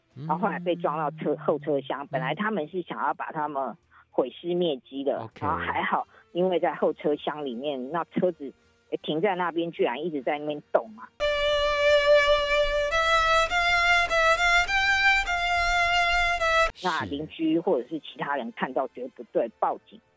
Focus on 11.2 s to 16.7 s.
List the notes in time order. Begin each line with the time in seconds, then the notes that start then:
11.20 D5
12.91 E5
13.49 F5
14.09 E5
14.37 F5
14.67 G5
15.26 F5
16.39 E5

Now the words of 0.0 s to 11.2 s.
然后后来被装到车后车厢，本来他们是想要把他们毁尸灭迹的，然后还好，因为在后车厢里面，那车子停在那边，居然一直在那边动嘛。